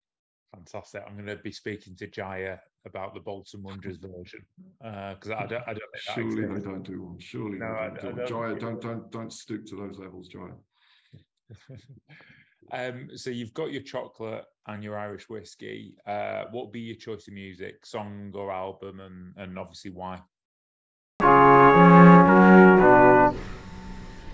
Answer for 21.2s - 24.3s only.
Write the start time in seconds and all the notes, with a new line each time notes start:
21.20 C#3 F4 G#4 C#5
21.73 F3 C#4
22.26 F#3 F#4 A#4
22.79 B2 D4 B4